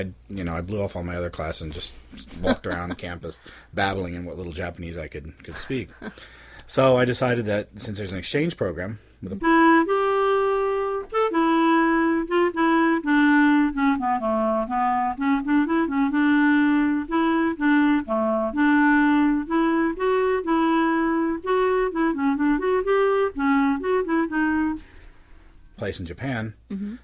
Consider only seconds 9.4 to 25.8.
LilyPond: \new Staff \with { instrumentName = "clarinet" } { \time 4/4 \tempo 4 = 125 e'4 g'2~ g'8 a'8 | e'2 f'8 e'4 d'8~ | d'4 cis'8 b8 a4 b4 | cis'8 d'8 e'8 cis'8 d'2 |
e'4 d'4 a4 d'4~ | d'4 e'4 fis'4 e'4~ | e'4 fis'4 e'8 cis'8 d'8 fis'8 | g'4 cis'4 fis'8 e'8 dis'4 | }